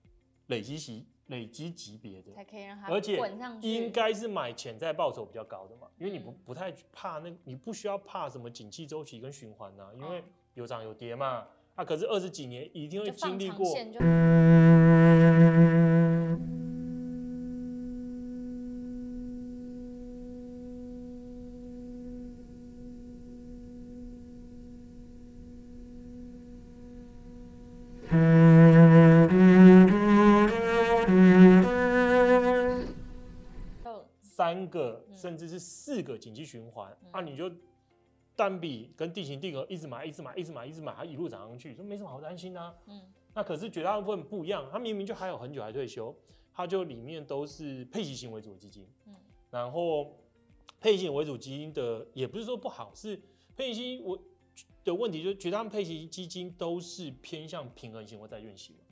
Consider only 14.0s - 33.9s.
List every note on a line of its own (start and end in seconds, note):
14.00 16.34 E3
16.34 28.10 B3
28.11 29.29 E3
29.29 29.88 F#3
29.89 30.48 G#3
30.48 31.06 A#3
31.06 31.63 F#3
31.63 32.80 B3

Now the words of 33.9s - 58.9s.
三个甚至是四个景气循环，啊，你就单笔跟定期定额一直买，一直买，一直买，一直买，它一路涨上去，说没什么好担心啊。嗯，那可是绝大部分不一样，它明明就还有很久还退休，它就里面都是配息型为主的基金，嗯，然后。配型为主基金的也不是说不好，是配型我的问题，就是绝大部分配型基金都是偏向平衡型或债券型，